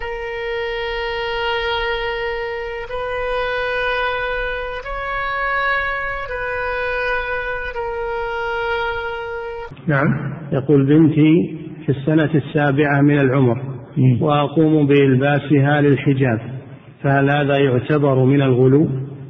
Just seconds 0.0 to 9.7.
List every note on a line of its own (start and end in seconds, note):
0.00 2.87 A#4
2.89 4.82 B4
4.84 6.29 C#5
6.29 7.74 B4
7.74 9.68 A#4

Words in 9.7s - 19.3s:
نعم. يقول بنتي في السنة السابعة من العمر. وأقوم بإلباسها للحجاب فهل هذا يعتبر من الغلو.